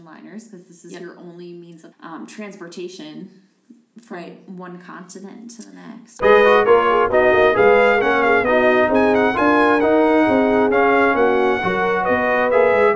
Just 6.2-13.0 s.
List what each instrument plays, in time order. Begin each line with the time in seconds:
6.20 tuba G#3, trombone G#4, horn B4, trumpet D#5
6.44 trombone F#4
6.65 tuba A#3, trombone F4, horn A#4, trumpet C#5
6.89 horn G#4
7.09 tuba B3, trombone D#4, horn F#4, trumpet D#5
7.32 tuba A#3
7.54 tuba G#3, trombone G#4, horn B4, trumpet F5
7.97 tuba A#3, trombone C#4, horn A#4, trumpet F#5
8.22 horn G#4, trumpet F5
8.42 tuba B3, trombone D#4, horn F#4, trumpet D#5
8.88 tuba C4, horn G#4, trumpet G#5
9.14 trumpet F#5
9.34 tuba D4, trombone F4, horn A#4, trumpet G#5
9.80 trombone D#4, tuba D#4, trumpet F#5
10.24 tuba C4, horn G#4
10.70 tuba C#4, trombone C#4, trumpet F5
11.14 tuba A#3, horn F#4, trumpet F#5
11.62 tuba F#3, trombone F#4, horn A#4
12.02 horn B4, trumpet D#5
12.08 tuba B3
12.51 tuba A#3, trombone G#4, trumpet E5
12.72 tuba G#3